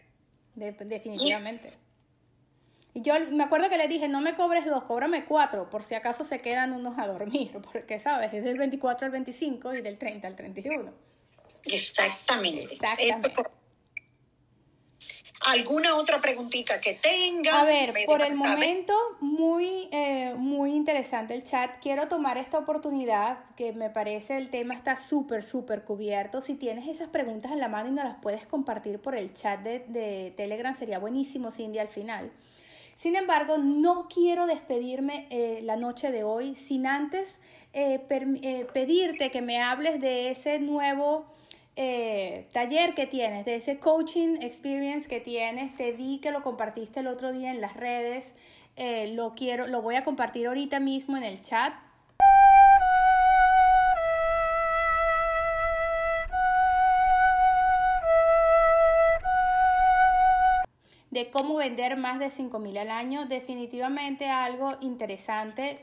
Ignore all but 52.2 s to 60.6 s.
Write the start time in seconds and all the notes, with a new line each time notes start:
52.20 G5
52.78 F#5
53.94 E5
56.30 F#5
58.01 E5
59.21 F#5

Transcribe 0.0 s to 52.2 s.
De- definitivamente. Y yo me acuerdo que le dije, no me cobres dos, cóbrame cuatro, por si acaso se quedan unos a dormir, porque sabes, es del 24 al 25 y del 30 al 31. Exactamente. Exactamente. ¿Alguna otra preguntita que tenga? A ver, por el momento, muy, eh, muy interesante el chat. Quiero tomar esta oportunidad, que me parece el tema está súper, súper cubierto. Si tienes esas preguntas en la mano y no las puedes compartir por el chat de, de Telegram, sería buenísimo, Cindy, al final. Sin embargo, no quiero despedirme eh, la noche de hoy sin antes eh, eh, pedirte que me hables de ese nuevo eh, taller que tienes, de ese coaching experience que tienes. Te vi que lo compartiste el otro día en las redes. Eh, lo quiero, lo voy a compartir ahorita mismo en el chat